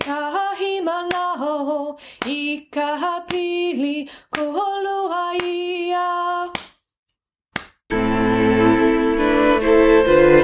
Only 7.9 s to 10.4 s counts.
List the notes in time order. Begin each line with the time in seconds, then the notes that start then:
7.90 A2 C4 E4 A4
8.78 A3
9.17 D4 B4
9.61 E4 A4 C5
10.05 D3 F4 B4